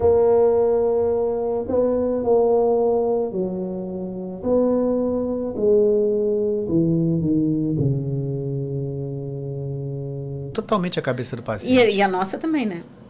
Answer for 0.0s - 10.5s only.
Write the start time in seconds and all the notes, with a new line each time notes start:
0.00 A#3
1.68 B3
2.23 A#3
3.31 F#3
4.43 B3
5.56 G#3
6.68 E3
7.21 D#3
7.78 C#3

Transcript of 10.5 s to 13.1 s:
totalmente a cabeça do paciente. E, e, a nossa também, né?